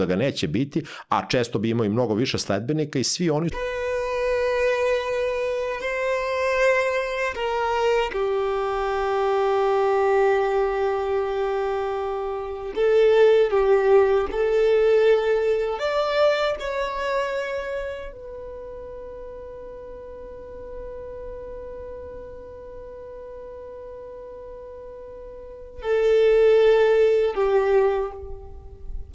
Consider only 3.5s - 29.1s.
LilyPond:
\new Staff \with { instrumentName = "violin" } { \time 4/4 \tempo 4 = 78 b'2. c''4~ | c''4 ais'4 g'2~ | g'1 | a'4 g'4 a'2 |
d''4 cis''2 b'4~ | b'1~ | b'1~ | b'4 a'2 g'4 | }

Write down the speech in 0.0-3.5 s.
da ga neće biti, a često bi imao i mnogo više sledbenika i svi oni